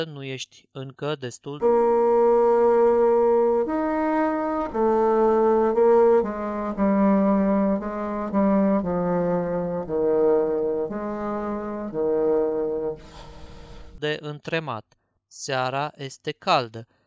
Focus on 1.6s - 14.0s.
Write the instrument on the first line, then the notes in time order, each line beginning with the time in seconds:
bassoon
1.60 A#3
3.65 D#4
4.72 A3
5.74 A#3
6.22 G#3
6.76 G3
7.79 G#3
8.31 G3
8.82 F3
9.86 D#3
10.89 G#3
11.91 D#3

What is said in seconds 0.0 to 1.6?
nu ești încă destul